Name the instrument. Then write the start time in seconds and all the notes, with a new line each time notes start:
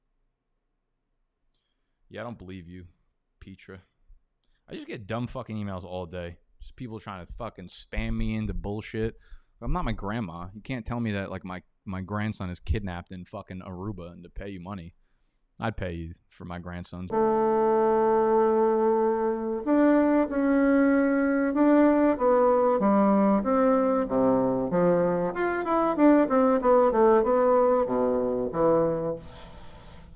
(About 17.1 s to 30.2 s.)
bassoon
17.10 A3
19.65 D4
20.29 C#4
21.54 D4
22.17 B3
22.79 G3
23.43 C4
24.08 C3
24.70 F3
25.33 F4
25.64 E4
25.96 D4
26.28 C4
26.61 B3
26.91 A3
27.23 B3
27.86 B2
28.52 E3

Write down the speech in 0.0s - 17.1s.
Yeah, I don't believe you, Petra. I just get dumb fucking emails all day. Just people trying to fucking spam me into bullshit. I'm not my grandma. You can't tell me that like my my grandson is kidnapped in fucking Aruba and to pay you money. I'd pay you for my grandsons.